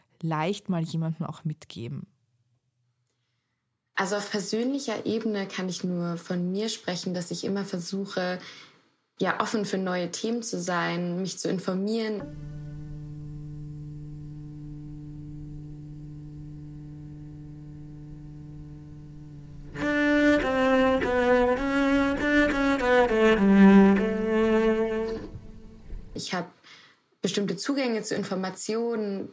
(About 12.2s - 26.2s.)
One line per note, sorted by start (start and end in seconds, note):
12.20 19.81 D3
19.81 20.40 D4
20.42 21.01 C4
21.03 21.57 B3
21.57 22.16 C#4
22.21 22.50 D4
22.51 22.80 C#4
22.80 23.09 B3
23.09 23.37 A3
23.37 23.96 G3
23.98 25.15 A3